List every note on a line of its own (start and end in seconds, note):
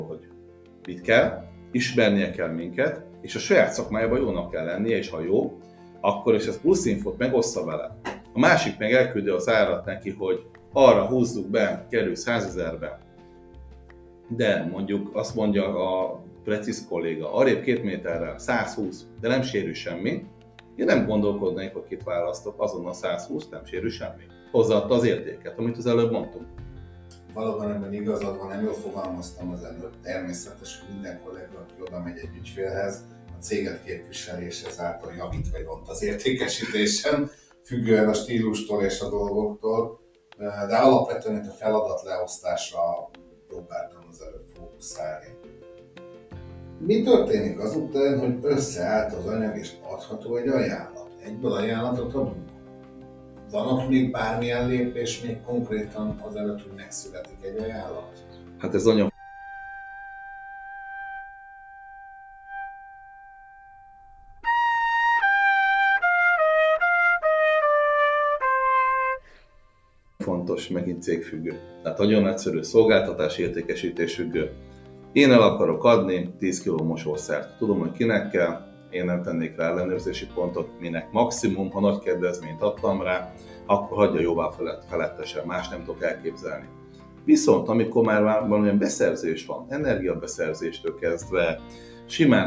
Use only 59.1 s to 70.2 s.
59.10 64.43 G5
64.44 65.21 A#5
65.21 66.00 G5
66.01 66.37 F5
66.37 66.77 D#5
66.80 67.19 F5
67.22 67.61 D#5
67.61 68.40 D5
68.41 69.19 C5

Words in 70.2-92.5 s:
fontos, megint cégfüggő. Tehát nagyon egyszerű szolgáltatás értékesítés függő. Én el akarok adni 10 kg mosószert. Tudom, hogy kinek kell, én nem tennék rá ellenőrzési pontot, minek maximum, ha nagy kedvezményt adtam rá, akkor hagyja jóvá felett, felettesen, más nem tudok elképzelni. Viszont amikor már valamilyen beszerzés van, energiabeszerzéstől kezdve, simán